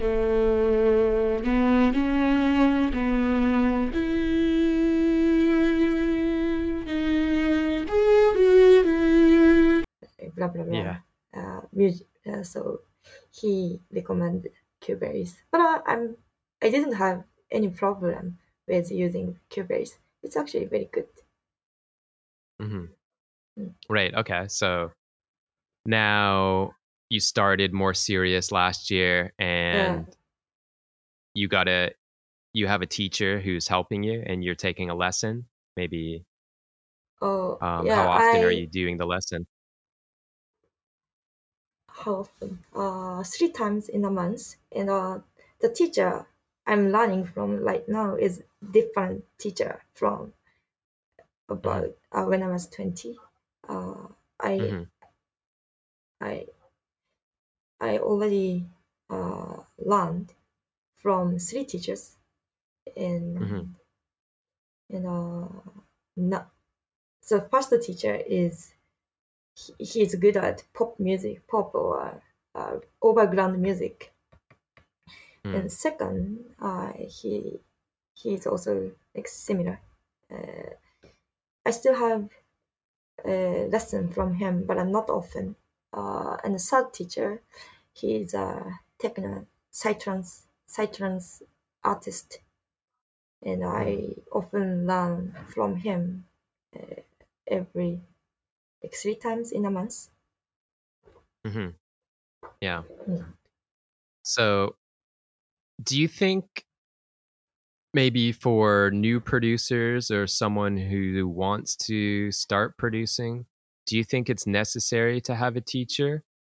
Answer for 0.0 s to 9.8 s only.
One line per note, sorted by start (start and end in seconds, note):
0.00 1.44 A3
1.44 1.93 B3
1.93 2.91 C#4
2.93 3.91 B3
3.93 6.86 E4
6.86 7.84 D#4
7.88 8.34 G#4
8.34 8.83 F#4
8.83 9.82 E4